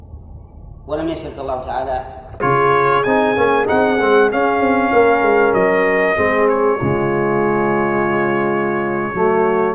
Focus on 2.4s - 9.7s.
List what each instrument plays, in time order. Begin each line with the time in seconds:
2.40 tuba C#3, trombone F4, horn G#4, trumpet C#5
3.03 tuba C4, trombone D#4, trumpet G#5
3.35 tuba A#3, trombone C#4
3.65 tuba C4, trombone D#4, trumpet F#5
3.99 tuba G#3, trombone C4
4.30 trombone C#4, tuba C#4, trumpet F5
4.60 tuba C4
4.92 tuba A#3, horn A#4
5.21 tuba G#3
5.53 tuba F#3, trumpet D#5
6.15 tuba G#3, trombone C4, horn G#4
6.48 trumpet C#5
6.79 tuba C#3, trombone G#3, horn F4
9.14 tuba F#3, trombone A3, horn F#4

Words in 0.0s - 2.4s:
ولم يشرط الله تعالى